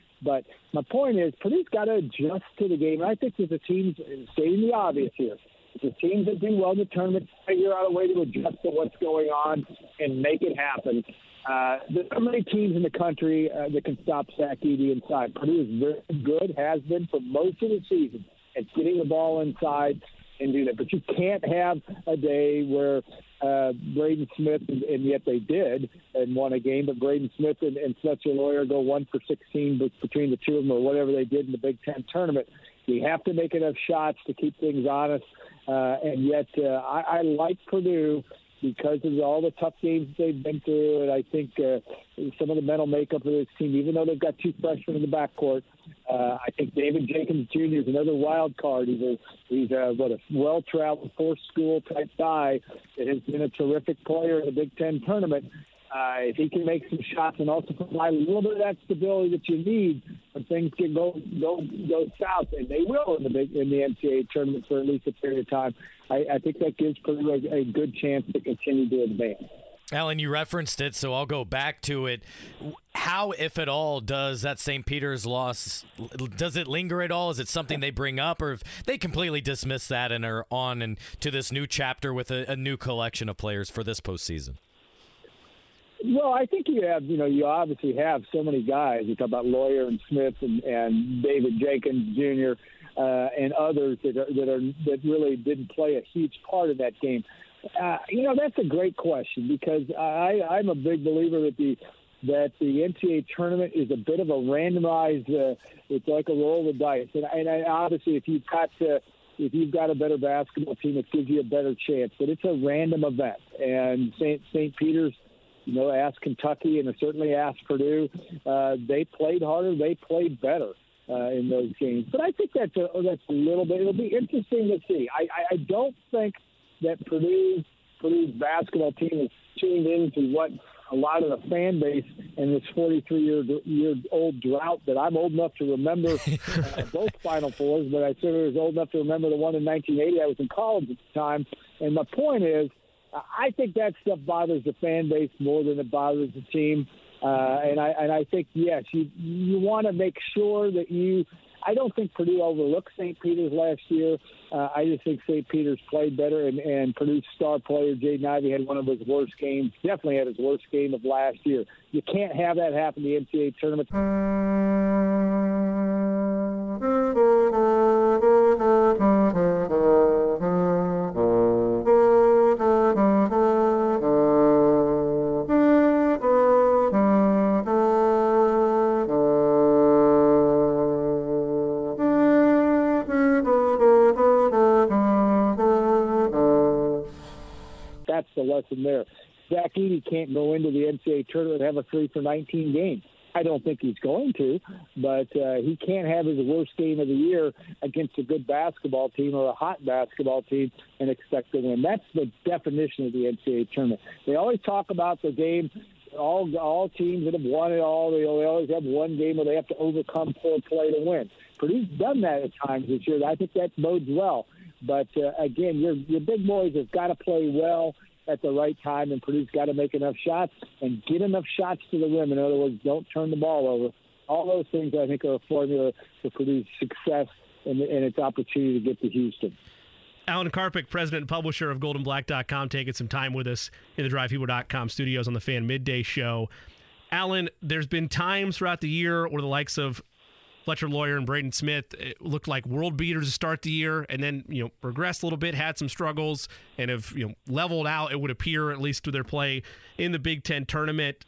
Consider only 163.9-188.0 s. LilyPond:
\new Staff \with { instrumentName = "bassoon" } { \time 4/4 \tempo 4 = 83 g1 | c'8 ais8 a4 ais8 a8 g8 f8 | dis4 f4 ais,4 ais4 | a8 g8 a4 d2 |
d'4 b4 g4 a4~ | a4 d2.~ | d4 d'4. cis'8 b8 ais8 | b8 a8 g4 a4 d4 | }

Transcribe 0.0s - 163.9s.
But my point is, Purdue's got to adjust to the game. And I think that the teams, stating the obvious here, the teams that do well in the tournament figure out a way to adjust to what's going on and make it happen. Uh, there's so many teams in the country uh, that can stop Zach Edey inside. Purdue is very good, has been for most of the season at getting the ball inside and do that. But you can't have a day where uh, Braden Smith, and, and yet they did and won a game, but Braden Smith and, and Fletcher Loyer go one for 16 between the two of them or whatever they did in the Big Ten tournament. You have to make enough shots to keep things honest. Uh, and yet, uh, I, I like Purdue because of all the tough games they've been through, and I think uh, some of the mental makeup of this team, even though they've got two freshmen in the backcourt, uh, I think David Jenkins Jr. is another wild card. He's a he's a what a well-traveled, four-school type guy that has been a terrific player in the Big Ten tournament. Uh, he can make some shots and also provide a little bit of that stability that you need when things can go go go south, and they will in the big in the NCAA tournament for at least a period of time, I, I think that gives Purdue a, a good chance to continue to advance. Alan, you referenced it, so I'll go back to it. How, if at all, does that St. Peter's loss does it linger at all? Is it something they bring up, or if they completely dismiss that and are on and to this new chapter with a, a new collection of players for this postseason? Well, I think you have, you know, you obviously have so many guys. You talk about Loyer and Smith and, and David Jenkins Jr. Uh, and others that are, that are that really didn't play a huge part in that game. Uh, you know, that's a great question because I, I'm a big believer that the that the NCAA tournament is a bit of a randomized. Uh, it's like a roll of the dice, and, and I, obviously, if you've got to, if you've got a better basketball team, it gives you a better chance. But it's a random event, and St. St. Peter's you know, ask Kentucky and certainly ask Purdue. Uh, they played harder. They played better uh, in those games. But I think that's a, that's a little bit. It'll be interesting to see. I, I, I don't think that Purdue Purdue's basketball team is tuned into what a lot of the fan base in this 43 year year old drought that I'm old enough to remember uh, both Final Fours, but I certainly was old enough to remember the one in 1980. I was in college at the time, and my point is I think that stuff bothers the fan base more than it bothers the team. Uh, and I and I think yes, you you want to make sure that you. I don't think Purdue overlooked St. Peter's last year. Uh, I just think St. Peter's played better, and, and Purdue's star player Jaden Ivey had one of his worst games. Definitely had his worst game of last year. You can't have that happen in the NCAA tournament.